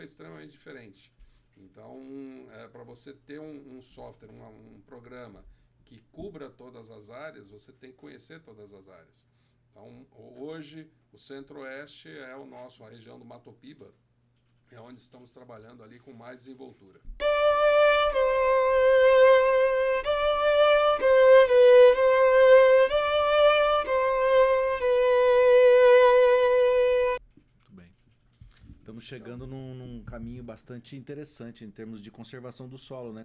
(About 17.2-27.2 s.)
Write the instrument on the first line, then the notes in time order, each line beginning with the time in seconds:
violin
17.20 D5
18.13 C5
20.04 D5
21.01 C5
21.48 B4
21.95 C5
22.89 D5
23.85 C5
24.80 B4